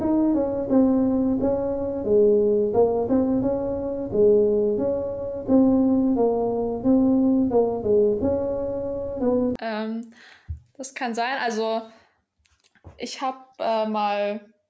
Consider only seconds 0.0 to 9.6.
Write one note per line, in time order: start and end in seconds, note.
0.00 0.34 D#4
0.34 0.68 C#4
0.69 1.38 C4
1.40 2.04 C#4
2.04 2.72 G#3
2.73 3.07 A#3
3.09 3.42 C4
3.42 4.10 C#4
4.12 4.77 G#3
4.77 5.45 C#4
5.48 6.15 C4
6.15 6.83 A#3
6.83 7.50 C4
7.50 7.83 A#3
7.83 8.17 G#3
8.21 9.20 C#4
9.20 9.54 B3